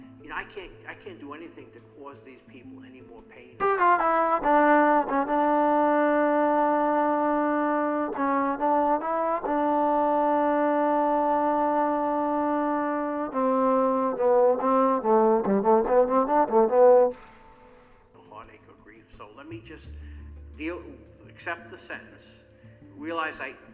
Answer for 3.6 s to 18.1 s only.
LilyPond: \new Staff \with { instrumentName = "trombone" } { \time 4/4 \tempo 4 = 142 g'8 f'8 e'4 d'4. cis'8 | d'1~ | d'2~ d'8. cis'4 d'16~ | d'8. e'4 d'2~ d'16~ |
d'1~ | d'2. c'4~ | c'4 b4 c'4 a4 | g8 a8 b8 c'8 d'8 a8 b4 | }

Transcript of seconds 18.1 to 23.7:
or heartache or grief. So let me just deal accept the sentence. Realize I